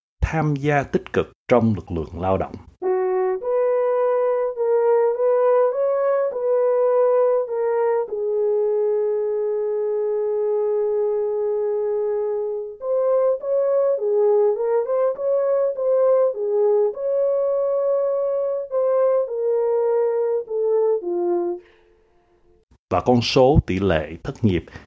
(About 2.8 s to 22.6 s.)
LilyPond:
\new Staff \with { instrumentName = "horn" } { \time 4/4 \tempo 4 = 102 fis'4 b'2 ais'4 | b'4 cis''4 b'2 | ais'4 gis'2.~ | gis'1~ |
gis'4 c''4 cis''4 gis'4 | ais'8 c''8 cis''4 c''4 gis'4 | cis''2. c''4 | ais'2 a'4 f'4 | }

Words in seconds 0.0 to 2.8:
tham gia tích cực trong lực lượng lao động